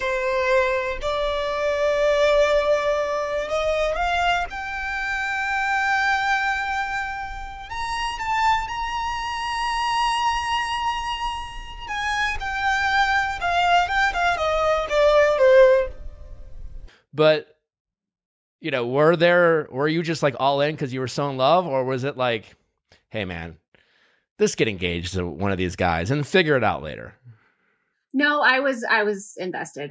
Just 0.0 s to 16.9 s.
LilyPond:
\new Staff \with { instrumentName = "violin" } { \time 4/4 \tempo 4 = 121 c''2 d''2~ | d''2. dis''4 | f''4 g''2.~ | g''2.~ g''8 ais''8~ |
ais''8 a''4 ais''2~ ais''8~ | ais''1 | gis''4 g''2 f''4 | g''8 f''8 dis''4 d''4 c''4 | }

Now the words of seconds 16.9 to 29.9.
But you know, were there were you just like all in because you were so in love, or was it like, hey man, let's get engaged to one of these guys and figure it out later? No, I was I was invested.